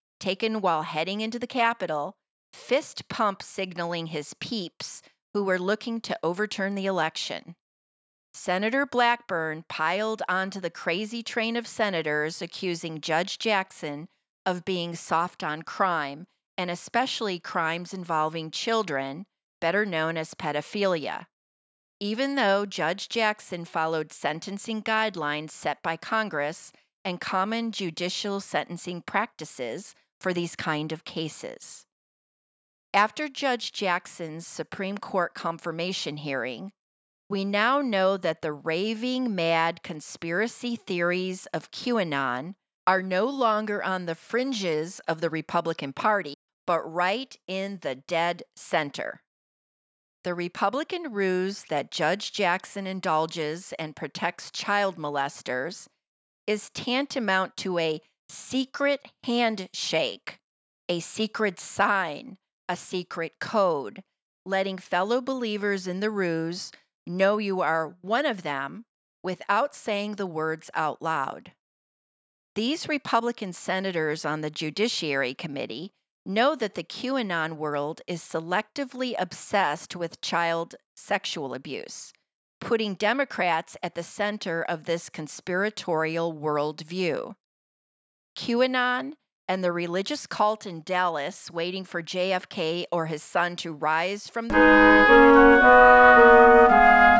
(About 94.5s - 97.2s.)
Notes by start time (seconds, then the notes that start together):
94.50 G#3 D#4 G#4 B4
95.07 A#3 C#4 C#5
95.34 F#4
95.59 B3 D#5
96.15 A#3
96.68 G#3 G#4 F5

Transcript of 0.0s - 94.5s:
taken while heading into the Capitol, fist pump signaling his peeps who were looking to overturn the election. Senator Blackburn piled onto the crazy train of senators accusing Judge Jackson of being soft on crime, and especially crimes involving children, better known as pedophilia. Even though Judge Jackson followed sentencing guidelines set by Congress and common judicial sentencing practices for these kind of cases. After Judge Jackson's Supreme Court confirmation hearing, we now know that the raving mad conspiracy theories of QAnon are no longer on the fringes of the Republican Party, but right in the dead center. The Republican ruse that Judge Jackson indulges and protects child molesters is tantamount to a secret handshake, a secret sign, a secret code, letting fellow believers in the ruse know you are one of them without saying the words out loud. These Republican senators on the Judiciary Committee know that the QAnon world is selectively obsessed with child sexual abuse, putting Democrats at the center of this conspiratorial worldview. QAnon and the religious cult in Dallas waiting for JFK or his son to rise from